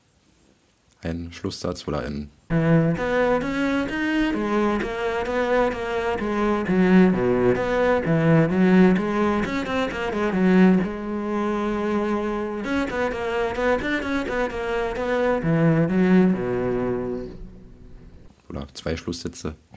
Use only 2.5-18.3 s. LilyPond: \new Staff \with { instrumentName = "cello" } { \time 4/4 \tempo 4 = 130 e4 b4 cis'4 dis'4 | gis4 ais4 b4 ais4 | gis4 fis4 b,4 b4 | e4 fis4 gis4 cis'8 c'8 |
ais8 gis8 fis4 gis2~ | gis2 cis'8 b8 ais4 | b8 d'8 cis'8 b8 ais4 b4 | e4 fis4 b,2 | }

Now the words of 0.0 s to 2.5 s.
Ein Schlusssatz oder ein